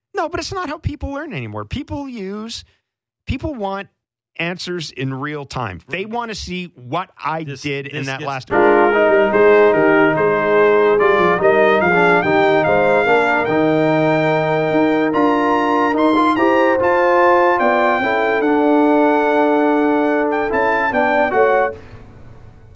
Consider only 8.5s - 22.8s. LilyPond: <<
  \new Staff \with { instrumentName = "trumpet" } { \time 4/4 \tempo 4 = 145 ais'2 c''4 ais'4 | c''2 d''4 dis''4 | f''4 g''4 f''2 | g''1 |
ais''2 c'''4 ais''4 | a''2 g''2 | fis''1~ | fis''8 g''8 a''4 g''4 fis''4 | }
  \new Staff \with { instrumentName = "horn" } { \time 4/4 f'4 dis'4 gis'4 g'4 | gis'2. ais'4 | gis'4 g'4 c''4 ais'4~ | ais'1~ |
ais'2. c''4~ | c''2 d''4 a'4~ | a'1~ | a'2 d''4 cis''4 | }
  \new Staff \with { instrumentName = "trombone" } { \time 4/4 d'4 dis'2.~ | dis'2 f'4 dis'4~ | dis'16 d'8. dis'2 d'4 | dis'1 |
f'2 dis'8 f'8 g'4 | f'2. e'4 | d'1~ | d'4 e'4 d'4 fis'4 | }
  \new Staff \with { instrumentName = "tuba" } { \time 4/4 gis4. g8 gis4 dis4 | gis2 g8 f8 g4 | f4 dis4 gis4 ais4 | dis2. dis'4 |
d'2 dis'4 e'4 | f'2 b4 cis'4 | d'1~ | d'4 cis'4 b4 a4 | }
>>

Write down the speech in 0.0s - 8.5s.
No, but it's not how people learn anymore. People use, people want answers in real time. They want to see what I this, did this in that gets, last.